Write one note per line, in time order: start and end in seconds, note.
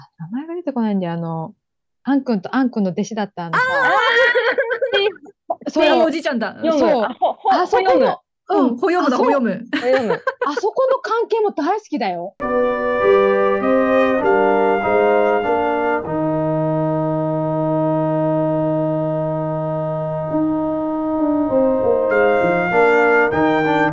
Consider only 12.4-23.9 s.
12.40 13.02 B3
12.40 13.00 F#4
12.40 13.61 B4
12.40 13.61 D5
13.00 13.60 G3
13.00 14.18 G4
13.60 14.21 C4
13.60 14.21 C5
13.60 14.22 D#5
14.18 14.83 G3
14.18 14.79 D4
14.18 14.82 A#4
14.18 16.04 F5
14.82 15.45 G#3
14.82 15.42 D#4
14.82 15.43 C5
15.42 16.04 A#3
15.42 16.03 D4
15.42 21.49 A#4
16.04 20.28 D#3
16.04 22.71 D#4
16.04 22.09 G5
20.30 21.19 D#4
21.19 21.49 D4
21.49 21.80 C4
21.49 22.70 C5
21.83 22.09 A#3
22.09 22.39 G#3
22.09 23.31 F5
22.41 22.71 F3
22.70 23.31 A#3
22.70 23.31 D4
22.70 23.91 A#4
23.31 23.92 D#3
23.31 23.63 D#4
23.31 23.92 G5
23.63 23.92 D4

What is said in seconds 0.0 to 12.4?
名前が出てこないんだよ。あの、アン君とアン君の弟子だったあのさ。それはおじちゃんだ。そうあそこの、うん、ほ読むだ、ほ読む。あそこの関係も大好きだよ。